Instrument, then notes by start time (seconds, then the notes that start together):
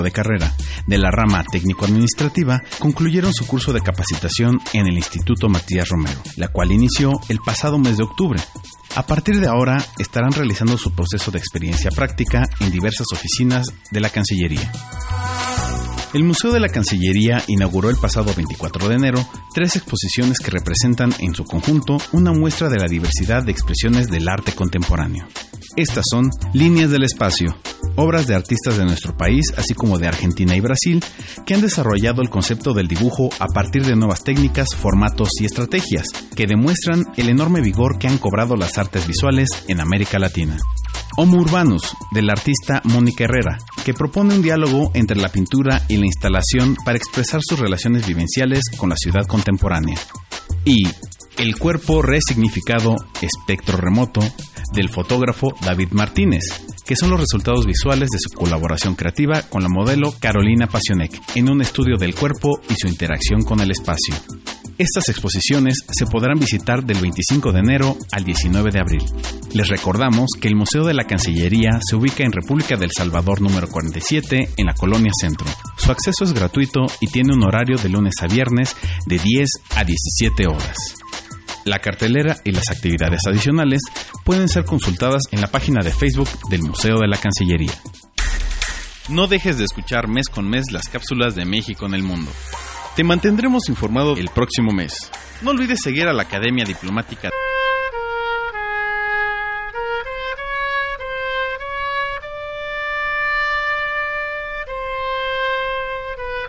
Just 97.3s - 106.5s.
oboe
97.30 C5
97.92 A#4
98.52 G#4
99.73 A#4
100.05 C5
100.37 C#5
100.99 C5
101.59 C#5
102.21 D5
104.67 C5
106.17 B4